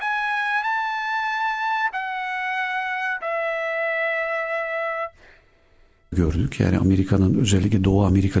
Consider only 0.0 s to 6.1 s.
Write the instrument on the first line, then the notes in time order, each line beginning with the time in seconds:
trumpet
0.00 G#5
0.63 A5
1.93 F#5
3.21 E5